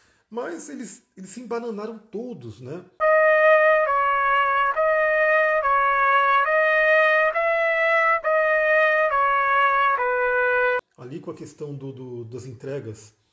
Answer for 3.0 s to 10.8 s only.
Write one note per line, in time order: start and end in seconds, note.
3.00 3.86 D#5
3.86 4.73 C#5
4.75 5.62 D#5
5.62 6.45 C#5
6.45 7.32 D#5
7.34 8.21 E5
8.23 9.10 D#5
9.10 9.97 C#5
9.98 10.79 B4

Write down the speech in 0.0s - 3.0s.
Mas eles, eles se embananaram todos, né?